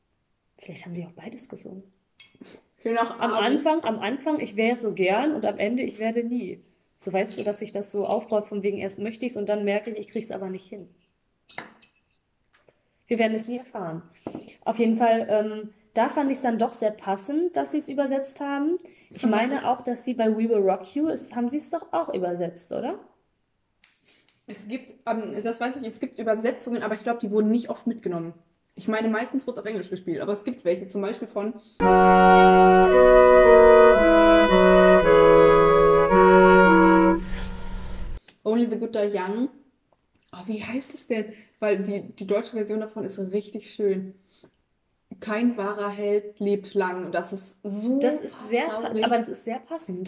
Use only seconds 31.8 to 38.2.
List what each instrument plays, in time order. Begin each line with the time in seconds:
31.80 bassoon F#3, clarinet F#4, oboe A#4, flute F#5
32.86 bassoon B3, oboe B4, flute D#5
33.43 bassoon A#3
33.93 bassoon G#3, clarinet E4, flute E5
34.47 bassoon F#3, clarinet F#4, flute D#5
35.01 bassoon E3, clarinet G#4, flute C#5
36.09 bassoon F#3, clarinet F#4, oboe A#4
36.64 clarinet E4